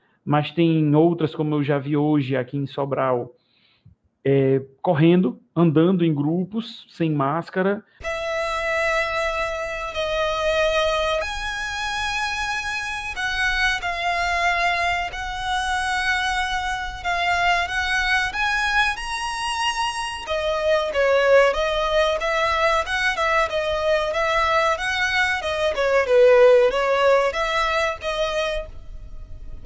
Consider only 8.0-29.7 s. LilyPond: \new Staff \with { instrumentName = "violin" } { \time 4/4 \tempo 4 = 93 e''2. dis''4~ | dis''4 gis''2. | fis''4 f''2 fis''4~ | fis''2 f''4 fis''4 |
gis''4 ais''2 dis''4 | cis''4 dis''4 e''4 fis''8 e''8 | dis''4 e''4 fis''4 dis''8 cis''8 | b'4 cis''4 e''4 dis''4 | }